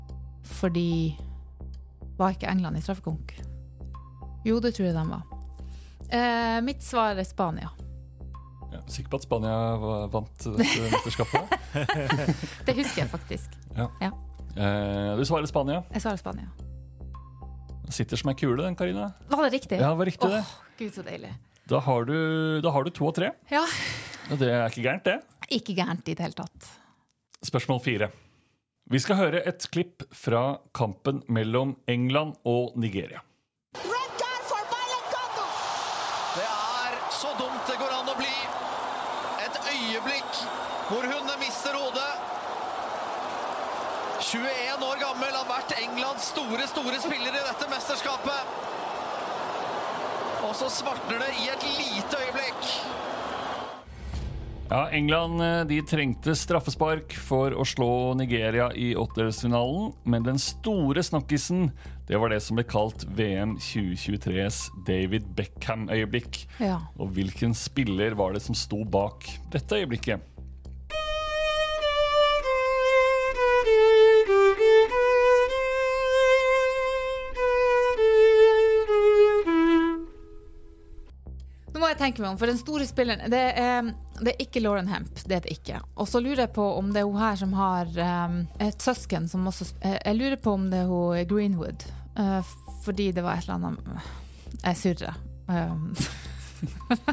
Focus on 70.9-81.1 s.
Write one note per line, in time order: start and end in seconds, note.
70.90 71.81 D#5
71.81 72.42 D5
72.42 73.34 C5
73.34 73.64 B4
73.64 74.26 A4
74.26 74.57 G4
74.58 74.88 A4
74.89 75.48 B4
75.48 77.32 C5
77.35 77.96 B4
77.96 78.86 A4
78.86 79.45 G#4
79.45 80.06 E4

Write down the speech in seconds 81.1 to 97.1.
Nå må jeg tenke meg om, for den store spilleren Det er, det er ikke Lauren Hemp. Det er det ikke. Og så lurer jeg på om det er hun her som har um, et søsken som også eh, Jeg lurer på om det er hun Greenwood. Uh, fordi det var et eller annet Jeg surrer. Um,